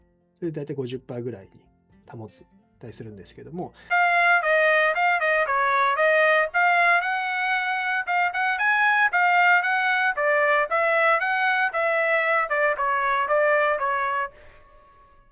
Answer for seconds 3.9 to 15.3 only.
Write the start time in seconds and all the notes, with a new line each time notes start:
3.90 F5
4.42 D#5
4.95 F5
5.20 D#5
5.46 C#5
5.96 D#5
6.53 F5
7.01 F#5
8.06 F5
8.33 F#5
8.58 G#5
9.12 F5
9.62 F#5
10.16 D5
10.70 E5
11.19 F#5
11.73 E5
12.49 D5
12.77 C#5
13.28 D5
13.79 C#5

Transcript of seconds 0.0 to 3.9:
それで大体50%ぐらいに 保つたりするんですけども、